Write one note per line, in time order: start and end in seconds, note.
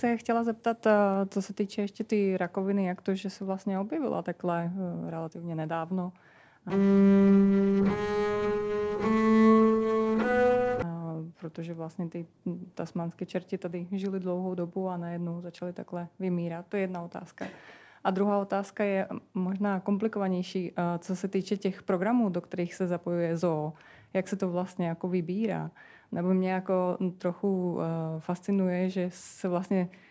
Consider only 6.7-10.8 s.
6.70 7.88 G3
7.88 9.04 G#3
9.04 10.21 A3
10.22 10.81 B3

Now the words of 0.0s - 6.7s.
se chtěla zeptat, eh, co se týče ještě ty rakoviny, jak to, že se vlastně objevila takhle eh, relativně nedávno,